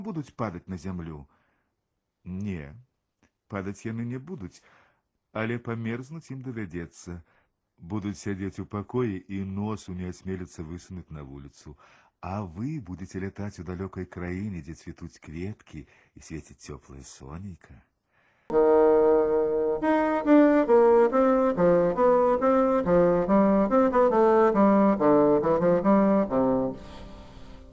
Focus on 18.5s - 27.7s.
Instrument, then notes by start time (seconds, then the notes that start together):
bassoon
18.50 D#3
19.81 D#4
20.25 D4
20.66 A#3
21.10 C4
21.56 F3
21.94 B3
22.40 C4
22.84 F3
23.27 G3
23.69 C4
23.91 B3
24.10 A3
24.53 G3
24.98 D3
25.42 E3
25.59 F3
25.83 G3
26.29 C3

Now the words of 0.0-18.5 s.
будуць падаць на зямлю. Не, падаць яны не будуць, але памерзнуць ім давядзецца. Будуць сядзець у пакоі і носу не асмеліцца высунуць на вуліцу. А вы будете лятаць у далёкай краіне, дзе цвітуць кветкі і свеціць цёплае сонейка.